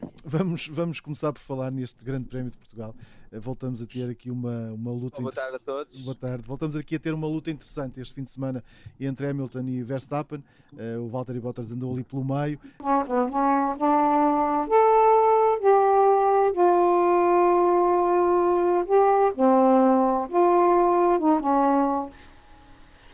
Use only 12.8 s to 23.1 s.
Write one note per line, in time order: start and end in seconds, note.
12.80 13.03 C#4
13.06 13.28 B3
13.28 13.75 C#4
13.76 14.67 D4
14.67 15.59 A4
15.59 16.52 G4
16.52 18.84 F4
18.85 19.31 G4
19.34 20.27 C4
20.29 21.19 F4
21.19 21.39 D#4
21.39 22.09 C#4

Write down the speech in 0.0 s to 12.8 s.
vamos, vamos começar por falar neste Grande Prémio de Portugal. Uh, voltamos a ter aqui uma, uma luta. Boa tarde a todos. Boa tarde. Voltamos aqui a ter uma luta interessante este fim de semana entre Hamilton e Verstappen. Uh, o Valtteri Bottas andou ali pelo meio,